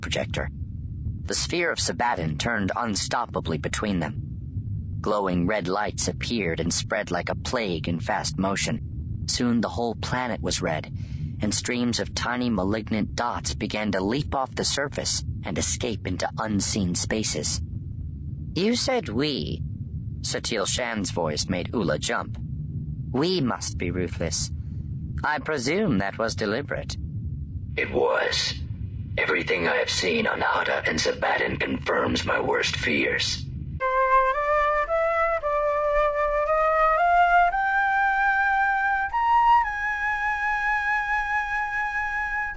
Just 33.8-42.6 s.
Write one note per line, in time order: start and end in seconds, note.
33.80 34.33 C5
34.33 34.86 D5
34.87 35.40 E5
35.41 36.46 D5
36.46 36.97 D#5
36.97 37.50 F5
37.50 39.10 G5
39.11 39.63 A#5
39.63 42.55 G#5